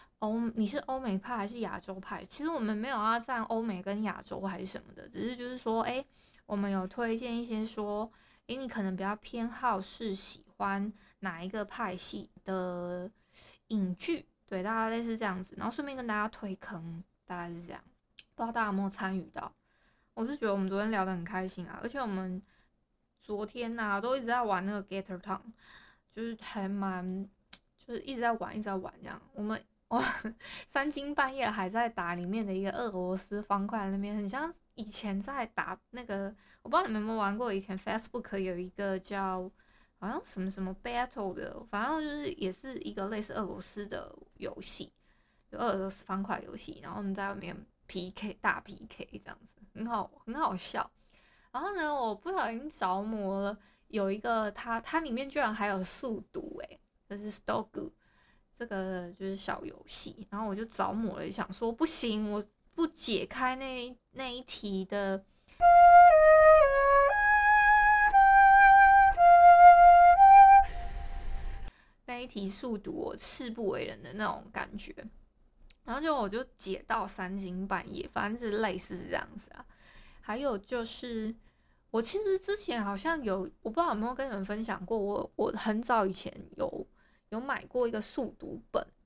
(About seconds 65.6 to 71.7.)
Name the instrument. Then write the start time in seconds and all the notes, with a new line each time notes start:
flute
65.60 F5
66.10 D#5
66.61 C#5
67.09 G#5
68.12 G5
69.16 F5
70.15 G5